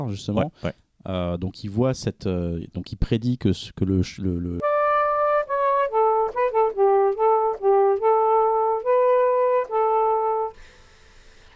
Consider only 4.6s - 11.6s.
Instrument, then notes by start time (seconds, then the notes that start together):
saxophone
4.60 D5
5.46 C#5
5.88 A4
6.33 B4
6.51 A4
6.73 G4
7.14 A4
7.58 G4
7.98 A4
8.83 B4
9.68 A4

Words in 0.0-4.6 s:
justement. Ouais, ouais. Euh, donc il voit cette, euh, donc il prédit que, ce- que le, le, le-